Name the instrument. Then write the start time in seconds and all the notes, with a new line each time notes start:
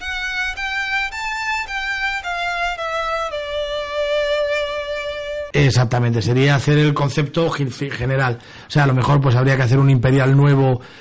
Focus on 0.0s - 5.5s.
violin
0.00 F#5
0.56 G5
1.11 A5
1.67 G5
2.23 F5
2.77 E5
3.31 D5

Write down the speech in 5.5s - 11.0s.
Exactamente, sería hacer el concepto gen- general. O sea, a lo mejor pues habría que hacer un imperial nuevo